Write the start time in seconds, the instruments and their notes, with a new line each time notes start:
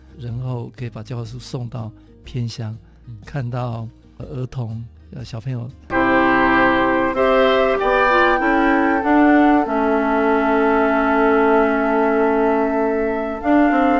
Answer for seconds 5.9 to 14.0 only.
5.90 bassoon C3, clarinet E4, oboe G4, flute C5
7.13 bassoon C4, clarinet G4, oboe C5, flute E5
7.78 bassoon B3, oboe D5, flute G5
8.09 clarinet F4
8.37 bassoon C#4, clarinet E4, oboe A4
9.01 clarinet D4, bassoon D4, flute F#5
9.64 bassoon A3, clarinet C#4, flute E5
13.41 clarinet D4, bassoon D4, flute F5
13.70 bassoon C4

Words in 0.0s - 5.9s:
然后可以把教科书送到偏乡，嗯、看到。儿童呃，小朋友